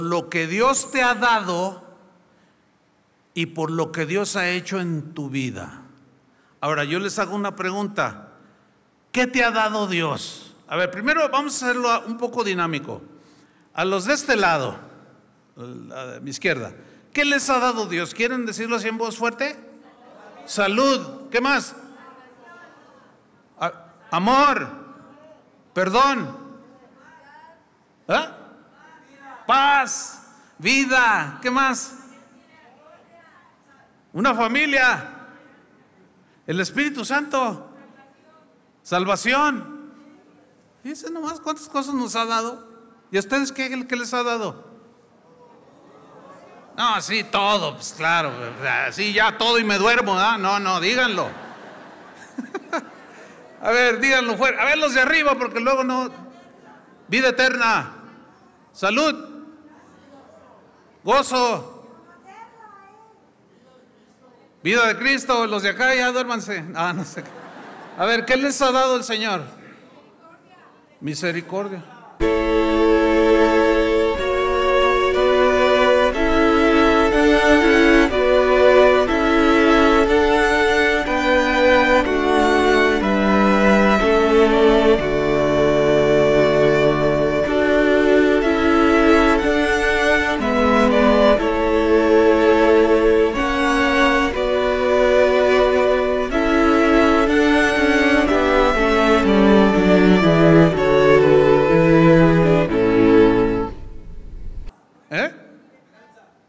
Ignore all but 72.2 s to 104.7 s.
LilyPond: <<
  \new Staff \with { instrumentName = "violin" } { \time 4/4 \tempo 4 = 61 cis''2. d''4 | e''4 fis''4 d''4 e''4 | fis''4 g''4 fis''4 e''4~ | e''8 d''2.~ d''8~ |
d''8 e''4 fis''4 e''8 d''8 cis''8~ | cis''4. fis''4 d''4.~ | d''8 e''4 fis''4 e''4 d''8~ | d''4 cis''8 b'4. a'4 | }
  \new Staff \with { instrumentName = "violin" } { \time 4/4 a'2 cis''4 b'4 | a'2 b'4 a'4~ | a'4 b'4 fis'4 b'4 | a'4 fis'2~ fis'8 a'8~ |
a'2~ a'8 b'4 a'8~ | a'4. cis''4 b'4.~ | b'8 a'2 g'8 a'4~ | a'8 gis'8 a'4. gis'8 e'4 | }
  \new Staff \with { instrumentName = "viola" } { \time 4/4 e'2 fis'2 | e'4 d'8 e'8 fis'4 e'4 | d'1 | cis'4 a2~ a8 fis'8~ |
fis'8 e'4 d'4 b4 e'8~ | e'4. cis'4 fis'4.~ | fis'8 e'4 d'4. cis'4 | d'8 e'8 fis'4 e'8. d'16 cis'4 | }
  \new Staff \with { instrumentName = "cello" } { \time 4/4 a2 ais4 b4 | cis'4 d'8 cis'8 b4 cis'4 | d'4 b4 a4 g4 | a4 d2~ d8 d'8~ |
d'8 cis'4 d'4 gis4 a8~ | a4. ais4 b4.~ | b8 cis'4 d'8 cis'8 b8 a8 g8 | fis8 e8 d4 e4 a,4 | }
>>